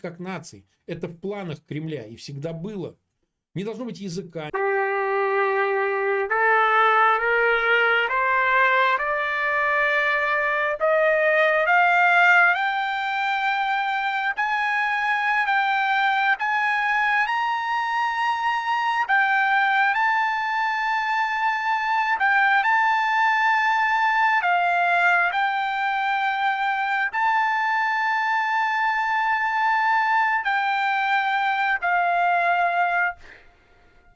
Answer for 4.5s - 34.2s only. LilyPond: \new Staff \with { instrumentName = "trumpet" } { \time 4/4 \tempo 4 = 67 g'2 a'4 ais'4 | c''4 d''2 dis''4 | f''4 g''2 gis''4~ | gis''16 g''4 gis''4 ais''4.~ ais''16~ |
ais''16 g''4 a''2~ a''8 g''16~ | g''16 a''2 f''4 g''8.~ | g''4~ g''16 a''2~ a''8.~ | a''4 g''4. f''4. | }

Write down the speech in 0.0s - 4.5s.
как нации. Это в планах Кремля и всегда было. Не должно быть языка,